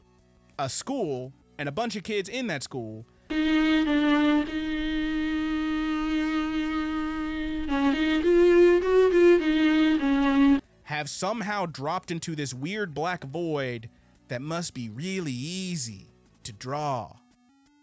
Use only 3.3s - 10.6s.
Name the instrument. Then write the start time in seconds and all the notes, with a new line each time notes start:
viola
3.30 D#4
3.85 D4
4.47 D#4
7.68 C#4
7.93 D#4
8.22 F4
8.81 F#4
9.11 F4
9.40 D#4
9.99 C#4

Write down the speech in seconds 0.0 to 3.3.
a school and a bunch of kids in that school